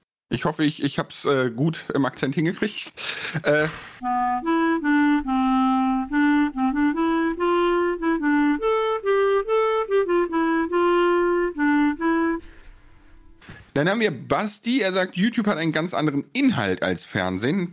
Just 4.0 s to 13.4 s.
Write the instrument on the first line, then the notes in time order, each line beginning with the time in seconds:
clarinet
4.00 B3
4.42 E4
4.80 D4
5.24 C4
6.08 D4
6.53 C4
6.72 D4
6.93 E4
7.36 F4
7.98 E4
8.18 D4
8.58 A4
9.03 G4
9.45 A4
9.88 G4
10.05 F4
10.28 E4
10.68 F4
11.54 D4
11.96 E4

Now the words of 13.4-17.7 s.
dann haben wir Basti, er sagt, YouTube hat einen ganz anderen Inhalt als Fernsehen.